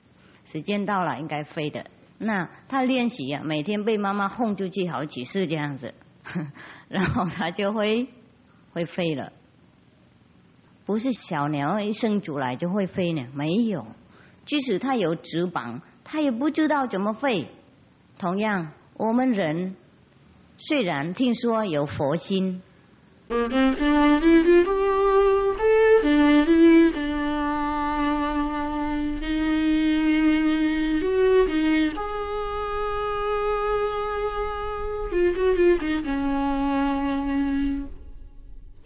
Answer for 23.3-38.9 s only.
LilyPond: \new Staff \with { instrumentName = "viola" } { \time 4/4 \tempo 4 = 132 ais8 c'8 d'4 e'8 f'8 g'4~ | g'4 a'4 d'4 e'4 | d'1~ | d'4 dis'2.~ |
dis'4 fis'4 dis'4 gis'4~ | gis'1~ | gis'2 f'8 fis'8 f'8 dis'8 | cis'1 | }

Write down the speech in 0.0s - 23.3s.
时间到了，应该飞的。那他练习啊，每天被妈妈轰出去好几次这样子，然后他就会会飞了。不是小鸟一生出来就会飞呢，没有。即使它有翅膀，它也不知道怎么飞。同样，我们人虽然听说有佛心，